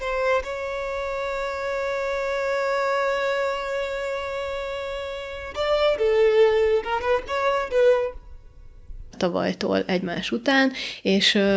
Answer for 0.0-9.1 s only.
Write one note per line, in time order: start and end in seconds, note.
0.00 0.43 C5
0.43 5.54 C#5
5.55 5.97 D5
5.97 6.83 A4
6.83 7.01 A#4
7.01 7.22 B4
7.27 7.70 C#5
7.70 8.13 B4